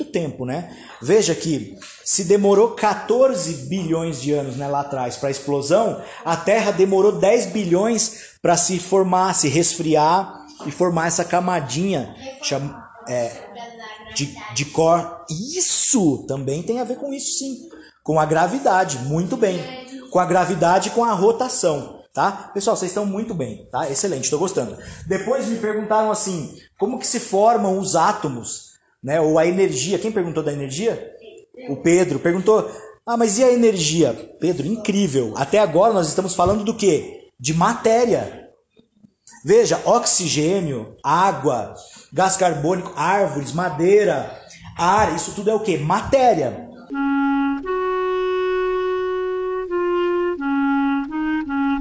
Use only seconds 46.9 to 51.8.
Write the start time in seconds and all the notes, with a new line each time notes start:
46.90 C#4
47.63 F#4
49.67 F4
50.36 C#4
51.08 D#4
51.45 C#4